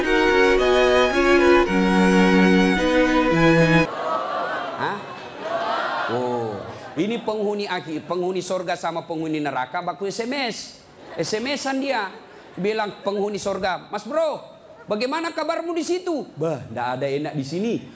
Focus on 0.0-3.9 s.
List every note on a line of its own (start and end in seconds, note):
0.00 0.27 D#4
0.00 1.12 F#4
0.00 0.58 A#4
0.00 0.58 F#5
0.30 0.57 C#4
0.58 1.10 B3
0.58 1.12 D#5
0.58 1.65 G#5
1.10 1.64 C#4
1.10 1.67 F4
1.10 1.38 C#5
1.38 1.65 B4
1.65 2.77 F#3
1.65 2.76 C#4
1.65 2.74 A#4
1.65 3.29 F#5
2.76 3.31 B3
2.76 3.30 D#4
2.76 3.85 B4
3.30 3.85 E3
3.30 3.57 E4
3.30 3.85 G#5
3.59 3.85 D#4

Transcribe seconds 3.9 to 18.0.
Hah? Oh, ini penghuni akhir, penghuni sorga sama penghuni neraka baku SMS. SMS-an dia bilang penghuni sorga, Mas Bro, bagaimana kabarmu di situ? Bah, tidak ada enak di sini.